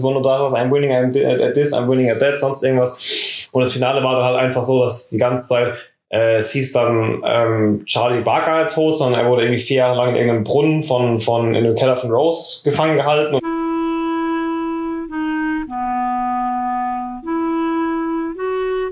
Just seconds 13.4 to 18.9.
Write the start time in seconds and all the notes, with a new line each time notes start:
13.40 E4
15.08 D#4
15.67 B3
17.23 E4
18.35 F#4